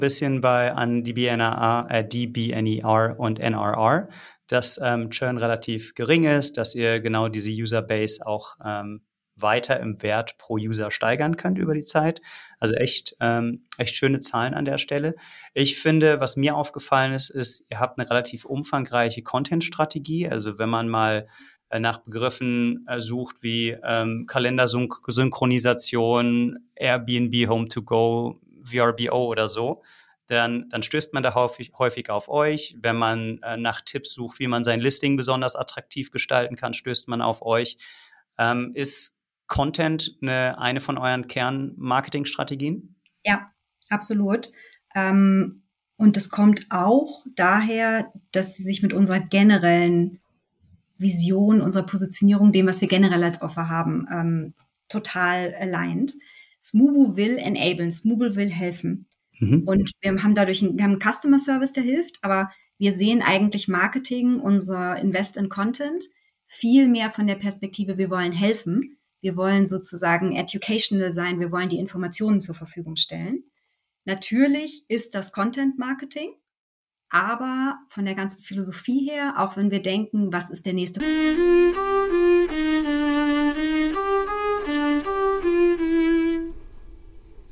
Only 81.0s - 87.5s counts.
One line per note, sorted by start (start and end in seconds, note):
81.00 81.35 D#4
81.35 81.72 F4
81.74 82.10 G4
82.10 82.46 F4
82.50 82.84 D#4
82.84 83.54 D4
83.54 83.91 D#4
83.93 84.27 G4
84.27 84.63 G#4
84.65 85.02 D4
85.04 85.41 G4
85.42 85.77 F4
85.77 86.50 E4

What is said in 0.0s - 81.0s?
bisschen bei an DBNR, äh, DBNER und NRR, dass ähm, Churn relativ gering ist, dass ihr genau diese User Base auch ähm, weiter im Wert pro User steigern könnt über die Zeit. Also echt, ähm, echt schöne Zahlen an der Stelle. Ich finde, was mir aufgefallen ist, ist, ihr habt eine relativ umfangreiche Content-Strategie. Also wenn man mal äh, nach Begriffen äh, sucht wie ähm, Kalendersynchronisation, Airbnb Home to Go, VRBO oder so, dann, dann stößt man da häufig, häufig auf euch. Wenn man äh, nach Tipps sucht, wie man sein Listing besonders attraktiv gestalten kann, stößt man auf euch. Ähm, ist Content eine, eine von euren Kern-Marketing-Strategien? Ja, absolut. Ähm, und es kommt auch daher, dass sie sich mit unserer generellen Vision, unserer Positionierung, dem, was wir generell als Offer haben, ähm, total aligned. Smubu will enablen, Smubu will helfen. Mhm. Und wir haben dadurch, einen, wir haben einen Customer Service, der hilft, aber wir sehen eigentlich Marketing, unser Invest in Content, viel mehr von der Perspektive, wir wollen helfen. Wir wollen sozusagen educational sein, wir wollen die Informationen zur Verfügung stellen. Natürlich ist das Content Marketing, aber von der ganzen Philosophie her, auch wenn wir denken, was ist der nächste